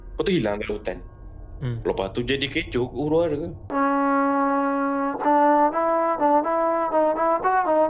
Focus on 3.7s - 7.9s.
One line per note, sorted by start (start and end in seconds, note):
3.70 5.18 C#4
5.24 5.72 D4
5.72 6.18 E4
6.18 6.43 D4
6.43 6.91 E4
6.91 7.15 D#4
7.15 7.40 E4
7.43 7.65 F#4
7.65 7.90 D#4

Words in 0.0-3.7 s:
Lepas tu hilang dalam hutan Hmm. Lepas tu jadi kecoh Huru hara